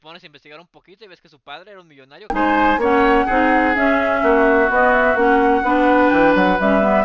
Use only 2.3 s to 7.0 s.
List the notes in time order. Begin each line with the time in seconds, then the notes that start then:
2.30 G#3 D#4 C5 G#5
2.77 A#3 C#4 C#5 F#5
3.25 C4 D#4 G#4
3.74 C#4 E5
4.22 A#3 F#4
4.68 B3 D#5
4.92 E5
5.14 A#3 C#4 F#5
5.63 B3 D4 B4
6.09 E3 G5
6.35 F#3 F#5
6.59 G3 C#4 E5
6.80 B3